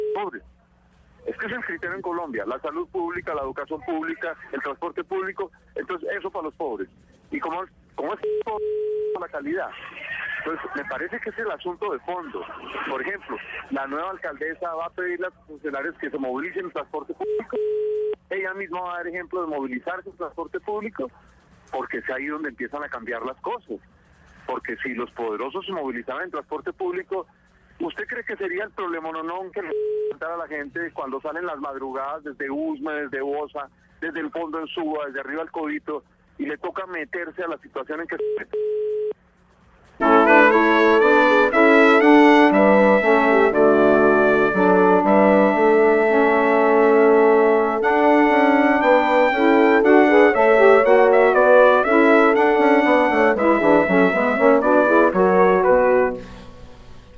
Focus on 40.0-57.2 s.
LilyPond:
<<
  \new Staff \with { instrumentName = "trumpet" } { \time 4/4 \tempo 4 = 119 a'8 b'8 cis''4 d''4 e''4 | fis''4 e''2 d''4~ | d''2 e''2~ | e''2.~ e''8 fis''8~ |
fis''4. g''2 fis''8~ | fis''8 e''4 fis''8 e''8 d''4 e''8~ | e''8 fis''2 e''4.~ | e''4 d''4 cis''4 b'4 | }
  \new Staff \with { instrumentName = "horn" } { \time 4/4 e'4 a'4. gis'8 a'4~ | a'4 b'4 a'8 g'8 fis'4~ | fis'4 a'4 b'4 a'4~ | a'1~ |
a'4. b'4 a'4. | b'8 cis''2 b'4 a'8~ | a'4. d''8 cis''8 b'8 gis'8 a'8 | b'8 cis''8 fis'8 gis'8 ais'4 b'4 | }
  \new Staff \with { instrumentName = "saxophone" } { \time 4/4 cis'8 d'8 e'4 d'4 e'4 | d'2 cis'4 a4~ | a4 d'2. | cis'2.~ cis'8 d'8~ |
d'2~ d'8 e'4 fis'8 | gis'8 a'8 g'8 fis'2 e'8~ | e'8 d'2 e'8 d'8 cis'8 | b8 cis'8 d'8 e'8 fis'2 | }
  \new Staff \with { instrumentName = "bassoon" } { \time 4/4 a2 b4 cis'4 | d'4 g4 a4 d4~ | d4 fis4 g4 a4~ | a2.~ a8 d'8~ |
d'8 cis'4 b4 cis'4 d'8~ | d'8 a4 ais4 b4 cis'8~ | cis'8 d'8 cis'8 b8 a8 gis8 e8 fis8 | gis8 ais8 b4 fis4 b,4 | }
>>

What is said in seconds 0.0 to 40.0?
pobre. Es que es el criterio en Colombia, la salud pública, la educación pública, el transporte público, entonces eso para los pobres. ¿Y cómo, cómo es la calidad? Entonces, me parece que es el asunto de fondo. Por ejemplo, la nueva alcaldesa va a pedirle a sus funcionarios que se movilicen en transporte público. Ella misma va a dar ejemplo de movilizarse en transporte público, porque es ahí donde empiezan a cambiar las cosas. Porque si los poderosos se movilizaran en transporte público, ¿usted cree que sería el problema no, no que le a la gente cuando salen las madrugadas desde Usme, desde Bosa, desde el fondo en Suba, desde arriba al Codito, y le toca meterse a la situación en que se mete?